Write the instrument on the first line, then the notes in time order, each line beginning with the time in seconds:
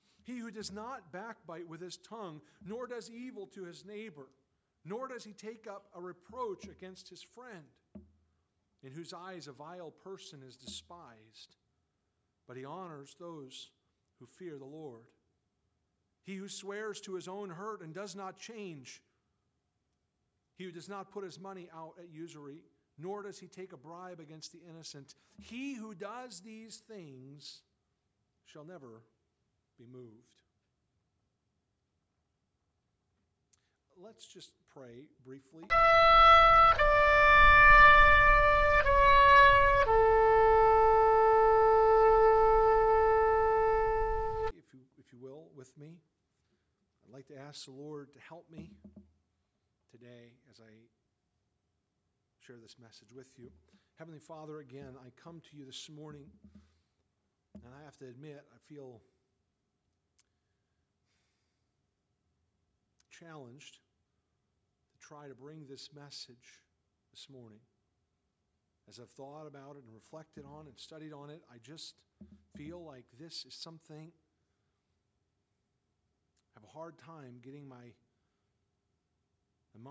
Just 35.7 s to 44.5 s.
oboe
35.70 E5
36.78 D5
38.84 C#5
39.86 A4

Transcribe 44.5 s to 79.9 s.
if you, if you will, with me. I'd like to ask the Lord to help me today as I share this message with you. Heavenly Father, again, I come to you this morning, and I have to admit, I feel challenged to try to bring this message this morning. As I've thought about it and reflected on it and studied on it, I just feel like this is something I have a hard time getting my, my